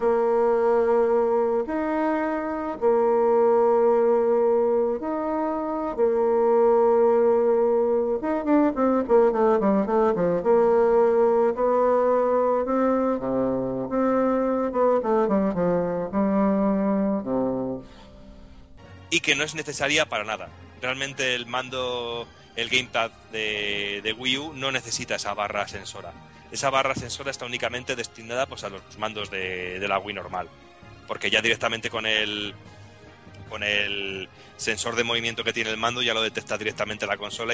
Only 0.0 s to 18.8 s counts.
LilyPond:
\new Staff \with { instrumentName = "bassoon" } { \time 4/4 \tempo 4 = 108 ais2. dis'4~ | dis'4 ais2.~ | ais4 dis'4.~ dis'16 ais4~ ais16~ | ais2~ ais8. dis'8 d'8 c'16~ |
c'16 ais8 a8 g8 a8 f8 ais4~ ais16~ | ais8. b2 c'4 c16~ | c4 c'4. b8 a8 g8 | f4 g2 c4 | }